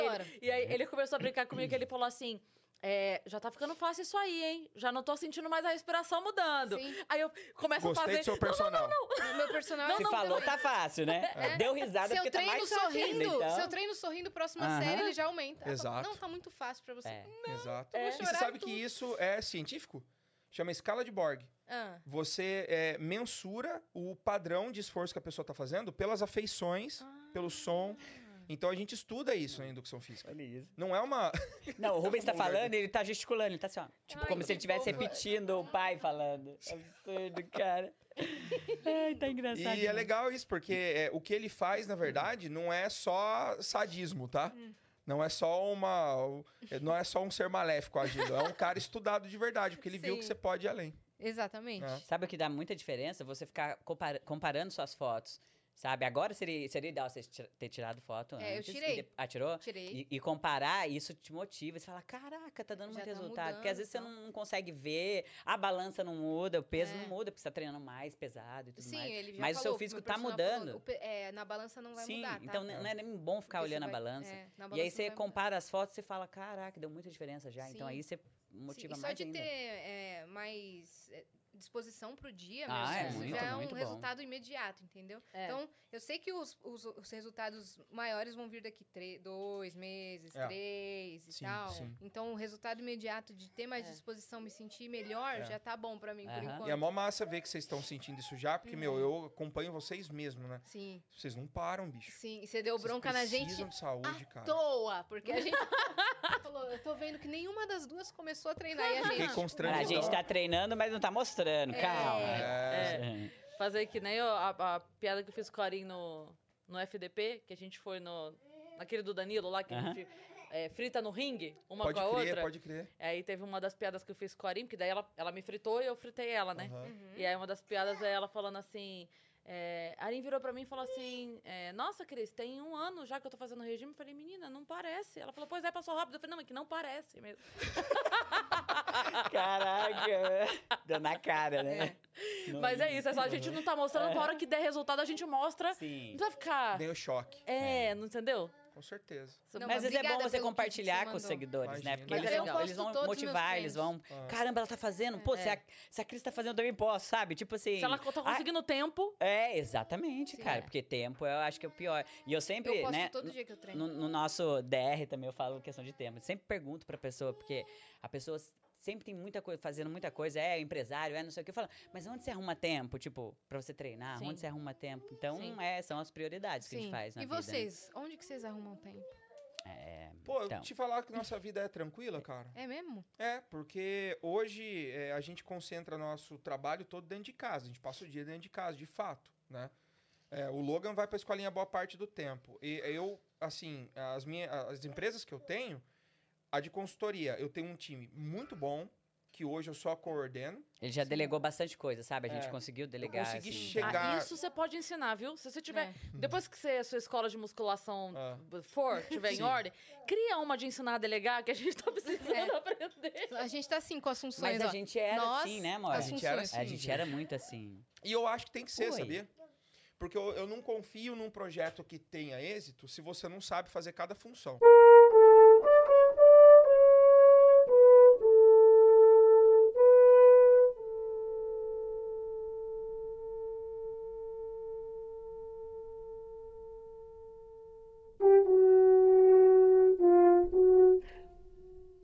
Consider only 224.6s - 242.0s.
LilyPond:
\new Staff \with { instrumentName = "horn" } { \time 4/4 \tempo 4 = 117 ais'4 a'4 d''8 cis''8 d''4 | cis''2 b'4 a'4~ | a'2 b'2 | a'1~ |
a'1~ | a'1~ | a'2~ a'8 g'8 fis'4~ | fis'2 f'4 fis'4 | }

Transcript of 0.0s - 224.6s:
Adoro. E aí ele começou a brincar comigo que ele falou assim. É, já tá ficando fácil isso aí, hein? Já não tô sentindo mais a respiração mudando. Sim. Aí eu começo Gostei a fazer. do seu personal. O meu personal Não, é Se não, falou, tá fácil, né? É. Deu risada Se porque tá treino mais fácil sorrindo, ainda, então. se eu treino sorrindo, próxima Aham. série ele já aumenta. Falo, Exato. Não, tá muito fácil pra você. É. Exato. eu vou E você sabe e que tudo. isso é científico? Chama escala de Borg. Ah, Você é, mensura o padrão de esforço que a pessoa está fazendo pelas afeições, pelo som. Então a gente estuda isso na indução física. Olha isso. Não é uma. Não, o Rubens tá falando ele tá gesticulando, ele tá assim, ó. Tipo, Ai, como se ele estivesse repetindo o pai falando. Absurdo, cara. Ai, tá engraçado. E é demais. legal isso, porque é, o que ele faz, na verdade, não é só sadismo, tá? Não é só uma. Não é só um ser maléfico agindo. É um cara estudado de verdade, porque ele viu Sim. que você pode ir além. exatamente. É. Sabe o que dá muita diferença? Você ficar compara- comparando suas fotos. Sabe? Agora seria, seria ideal você ter tirado foto É, eu antes. tirei. e de- Ah? Tirei. E, e comparar, isso te motiva. Você fala, caraca, tá dando Já muito tá resultado. porque às vezes você mudando, não, consegue ver, a balança não muda, o peso É. não muda, porque você tá treinando mais pesado e tudo Sim, mais. ele já Mas o falou, seu físico tá mudando. falou, o é, na balança não vai Sim, mudar, tá? então não é nem bom ficar Porque olhando você a vai- balança. é, na e aí balança você vai compara as fotos e fala, caraca, deu muita diferença já. Sim. Então aí você Sim, motiva só mais de ainda. ter é, mais disposição pro dia, Ah, meu, é isso muito, já é um bom. resultado imediato, entendeu? É. Então, eu sei que os, os, os resultados maiores vão vir daqui dois meses, É. três e Sim, tal. sim. Então, o resultado imediato de ter mais É. disposição, me sentir melhor, É. já tá bom pra mim, por enquanto. E é mó massa ver que vocês estão sentindo isso já, porque, meu, eu acompanho vocês mesmo, né? Sim, Vocês não param, bicho. sim. E você deu Vocês bronca na gente precisam de saúde, à cara. toa, porque a gente falou, eu tô vendo que nenhuma das duas começou a treinar e a Fiquei gente... constrangido. A gente tá treinando, mas não tá mostrando. Calma. É. Fazer que nem eu- a, a piada que eu fiz com o Arim no, no FDP, que a gente foi no. Naquele do Danilo lá, que a gente é, frita no ringue, uma Pode com a crer, outra. pode crer. Aí teve uma das piadas que eu fiz com a Arim, que daí ela, ela me fritou e eu fritei ela, né? E aí uma das piadas é ela falando assim. É, a Arim virou pra mim e falou assim: é, Nossa, Cris, tem um ano já que eu tô fazendo regime. Eu falei, menina, não parece. Ela falou, pois é, passou rápido. Eu falei, não, é que não parece mesmo. Caraca. Deu na cara, né? Não- Mas é isso, é só a gente não tá mostrando, pra hora que der resultado, a gente mostra. Sim. Não vai ficar. Deu choque. É, não entendeu? Com certeza. Não, Mas às vezes é obrigada você compartilhar que com você os seguidores, né? Imagina. Porque Mas eles, é vão, eles vão motivar, eles vão. Ah. Caramba, ela tá fazendo. Pô, se, a, se a Cris tá fazendo, eu também posso, sabe? Tipo assim. Se ela tá ah, conseguindo tempo. É, exatamente, Sim. cara. É. Porque tempo eu acho que é o pior. E eu sempre, Eu posto né? todo no- dia que eu treino. No, no nosso DR também eu falo questão de tempo. Eu sempre pergunto pra pessoa, porque a pessoa sempre tem muita coisa, fazendo muita coisa, é empresário, é não sei o que. Eu falo, mas onde você arruma tempo, tipo, pra você treinar? Sim. Onde você arruma tempo? Então, Sim. é, são as prioridades que a gente faz na e vida. né? vocês, onde que vocês arrumam tempo? É, Pô, então. te falar que nossa vida é tranquila, cara. É mesmo? É, porque hoje é, a gente concentra nosso trabalho todo dentro de casa. A gente passa o dia dentro de casa, de fato, né? É, o Logan vai pra escolinha boa parte do tempo. E eu, assim, as, minhas, as empresas que eu tenho, a de consultoria, eu tenho um time muito bom, que hoje eu só coordeno. Ele já delegou bastante coisa, sabe? A gente É. conseguiu delegar. consegui assim, chegar- Ah, isso você pode ensinar, viu? Se você tiver. É. Depois que você, a sua escola de musculação Ah. for, tiver em Sim. ordem, cria uma de ensinar a delegar que a gente tá precisando É. aprender. A gente tá assim com assunções, Mas a ó. gente era Nós, assim, né, amor? a gente era assunções. A assim. gente era muito assim. E eu acho que tem que ser, Oi. sabia? Porque eu, eu não confio num projeto que tenha êxito se você não sabe fazer cada função.